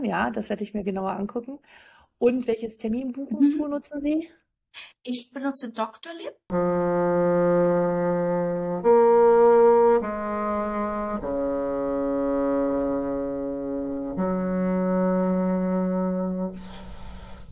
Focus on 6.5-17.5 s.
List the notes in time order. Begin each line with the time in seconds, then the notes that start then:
6.50 F3
8.83 A#3
10.01 G#3
11.21 C#3
14.16 F#3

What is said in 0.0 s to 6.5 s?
Ja, das werde ich mir genauer angucken. Und welches Terminbuchungstool mhm. nutzen Sie? Ich benutze Doctolib